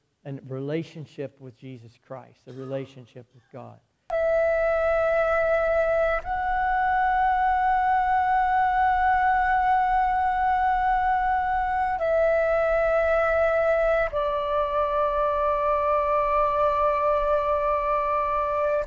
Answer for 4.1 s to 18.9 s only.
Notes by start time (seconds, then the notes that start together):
4.10 E5
6.23 F#5
11.98 E5
14.11 D5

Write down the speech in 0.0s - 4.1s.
a relationship with Jesus Christ, a relationship with God.